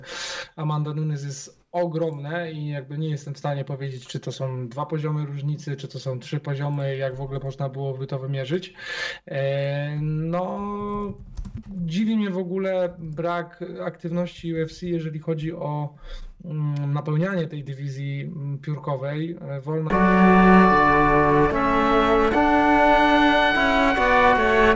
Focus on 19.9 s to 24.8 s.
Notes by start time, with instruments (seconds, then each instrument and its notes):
19.90 cello F#3, trombone F#4, oboe A4 D5
20.70 cello D3
21.50 cello A3, trombone C#4, oboe E5
22.31 trombone D4, cello D4, oboe F#5
23.54 cello C#4, trombone E4
23.94 cello B3, trombone F#4, oboe D5
24.36 cello A3, oboe C#5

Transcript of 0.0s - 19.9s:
Amanda Nunes jest ogromne i jakby nie jestem w stanie powiedzieć, czy to są dwa poziomy różnicy, czy to są trzy poziomy, jak w ogóle można byłoby to wymierzyć. E, no, dziwi mnie w ogóle brak aktywności UFC, jeżeli chodzi o napełnianie tej dywizji mm, piórkowej. E, wolno